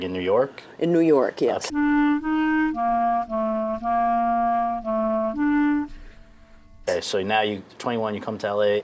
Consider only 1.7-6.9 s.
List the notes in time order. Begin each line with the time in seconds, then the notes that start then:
1.70 D4
2.20 D#4
2.72 A#3
3.27 A3
3.80 A#3
4.82 A3
5.33 D4